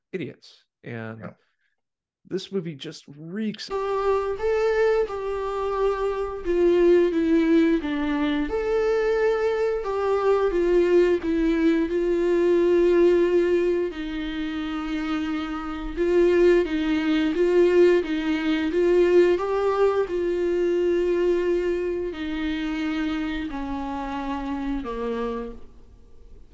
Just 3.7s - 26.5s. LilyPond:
\new Staff \with { instrumentName = "viola" } { \time 4/4 \tempo 4 = 88 g'4 a'4 g'2 | f'4 e'4 d'4 a'4~ | a'4 g'4 f'4 e'4 | f'2. dis'4~ |
dis'2 f'4 dis'4 | f'4 dis'4 f'4 g'4 | f'2. dis'4~ | dis'4 cis'2 ais4 | }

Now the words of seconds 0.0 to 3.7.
idiots. And Yeah. this movie just reeks